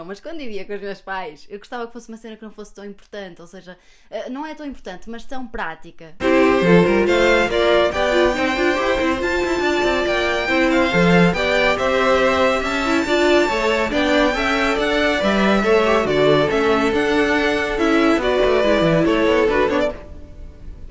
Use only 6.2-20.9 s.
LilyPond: <<
  \new Staff \with { instrumentName = "violin" } { \time 4/4 \tempo 4 = 140 c''2 f''4 d''4 | g''2. a''4~ | a''4 g''4. f''4. | g''4 e''2 a''4~ |
a''2 g''2 | fis''4 e''2 d''4 | e''4 fis''2 e''4 | d''2 cis''4 b'8 cis''16 d''16 | }
  \new Staff \with { instrumentName = "violin" } { \time 4/4 g'4 a'8 ais'8 c''4 f'4 | d''4 c''2. | d''2 c''2 | d''4 c''2 e''4 |
d''4 cis''4 d''4 e''4 | d''2 cis''4 a'4~ | a'1 | b'2 a'2 | }
  \new Staff \with { instrumentName = "viola" } { \time 4/4 e'4 f'2 ais'4 | g'8 f'8 dis'8 f'8 g'8 e'8 f'4~ | f'2 e'4 a'4 | g'2.~ g'8 e'8 |
f'4 a'4 d'4 a'4~ | a'4 b'4 a'8 g'8 fis'4 | cis'4 d'2 e'4 | fis'4 e'2 fis'8 d'8 | }
  \new Staff \with { instrumentName = "cello" } { \time 4/4 c'4 f8 g8 a4 ais4 | b4 c'8 d'8 e'8 c'8 f'8 e'8 | d'8 c'8 ais4 c'4 f4 | b4 c'2 cis'4 |
d'4 a4 b4 cis'4 | d'4 g4 a4 d4 | a4 d'2 cis'4 | b8 a8 gis8 e8 a8 b8 d'8 b8 | }
>>